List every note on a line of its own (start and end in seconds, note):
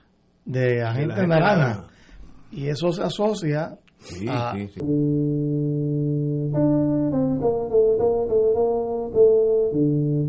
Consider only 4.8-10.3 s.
4.80 6.53 D3
6.53 7.11 D4
7.11 7.40 C4
7.41 7.70 A#3
7.70 7.98 A3
7.99 8.28 A#3
8.28 8.54 A3
8.54 9.11 A#3
9.14 9.71 A3
9.71 10.28 D3